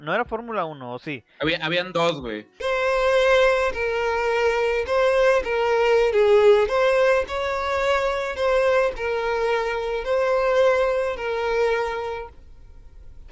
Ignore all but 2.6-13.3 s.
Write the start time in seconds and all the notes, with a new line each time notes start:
2.60 C5
3.73 A#4
4.86 C5
5.43 A#4
6.12 G#4
6.68 C5
7.28 C#5
8.36 C5
8.96 A#4
10.04 C5
11.16 A#4